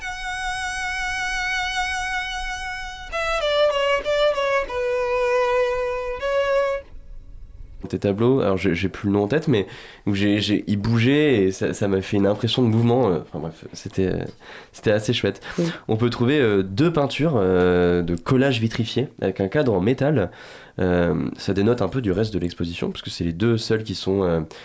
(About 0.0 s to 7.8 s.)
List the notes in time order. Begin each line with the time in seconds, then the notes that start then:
0.00 F#5
3.12 E5
3.40 D5
3.70 C#5
4.04 D5
4.34 C#5
4.68 B4
6.20 C#5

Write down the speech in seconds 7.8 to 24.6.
de tes tableaux. Alors j'ai plus le nom en tête, mais où j'ai, il bougeait et ça, m'a fait une impression de mouvement. Enfin bref, c'était, c'était assez chouette. Oui. On peut trouver deux peintures euh, de collage vitrifié avec un cadre en métal. Euh, ça dénote un peu du reste de l'exposition parce que c'est les deux seuls qui sont, euh,